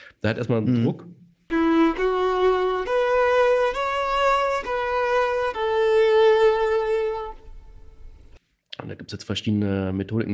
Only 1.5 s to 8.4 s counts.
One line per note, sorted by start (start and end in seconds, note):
1.50 1.95 E4
1.97 2.86 F#4
2.86 3.73 B4
3.73 4.63 C#5
4.65 5.53 B4
5.53 7.32 A4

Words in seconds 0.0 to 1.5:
Da hat erstmal einen mhm. Druck